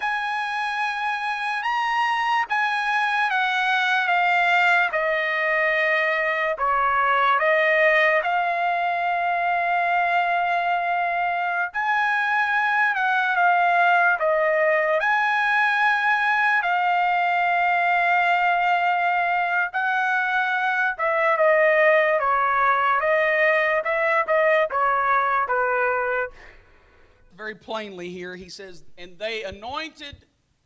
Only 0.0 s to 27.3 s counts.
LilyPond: \new Staff \with { instrumentName = "trumpet" } { \time 4/4 \tempo 4 = 73 gis''2 ais''4 gis''4 | fis''4 f''4 dis''2 | cis''4 dis''4 f''2~ | f''2~ f''16 gis''4. fis''16~ |
fis''16 f''4 dis''4 gis''4.~ gis''16~ | gis''16 f''2.~ f''8. | fis''4. e''8 dis''4 cis''4 | dis''4 e''8 dis''8 cis''4 b'4 | }